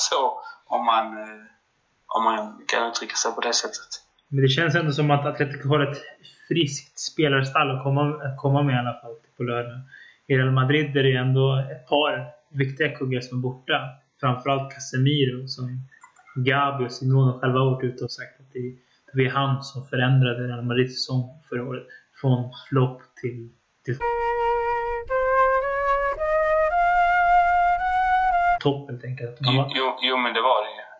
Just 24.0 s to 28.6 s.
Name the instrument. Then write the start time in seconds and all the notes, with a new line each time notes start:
flute
24.00 A#4
25.09 C5
25.61 C#5
26.16 D#5
26.70 F5
27.78 F#5
28.31 F5